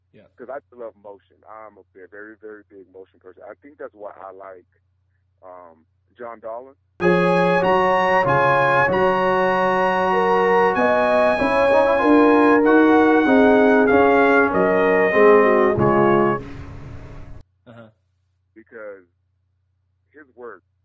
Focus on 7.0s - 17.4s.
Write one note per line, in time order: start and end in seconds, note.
7.00 7.62 F3
7.00 7.60 G#4
7.00 10.12 C#5
7.00 7.63 G#5
7.60 8.25 F#3
7.60 8.23 F#4
7.60 8.26 A#5
8.24 8.87 C#3
8.24 8.87 F4
8.24 8.89 G#5
8.87 10.75 F#3
8.87 11.37 F#4
8.87 10.74 A#5
10.12 10.75 A#4
10.74 11.38 B3
10.74 11.39 D#5
10.74 12.62 G#5
11.38 12.02 C#4
11.38 11.69 E4
11.38 12.00 C#5
11.72 11.85 D#4
11.85 11.98 E4
11.98 12.63 D4
11.98 12.60 F4
11.98 13.25 A#4
12.63 13.26 D#4
12.63 13.26 F#4
12.63 13.87 F#5
13.25 13.88 C4
13.25 13.88 D#4
13.25 14.50 G#4
13.87 15.10 C#4
13.87 14.52 C#4
13.87 14.49 F5
14.51 15.14 F#3
14.51 15.13 A#4
14.51 15.78 D#5
15.10 15.76 G#3
15.10 15.73 C4
15.10 15.43 G#4
15.43 15.75 F#4
15.75 16.39 C#3
15.75 16.39 G#3
15.75 16.37 F4
15.75 16.41 C#5